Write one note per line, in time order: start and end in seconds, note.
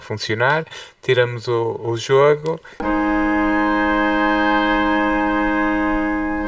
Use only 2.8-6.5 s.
2.80 6.48 G#3
2.80 6.48 D#4
2.80 6.48 C5
2.80 6.48 G#5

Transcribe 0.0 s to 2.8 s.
funcionar, tiramos o, o jogo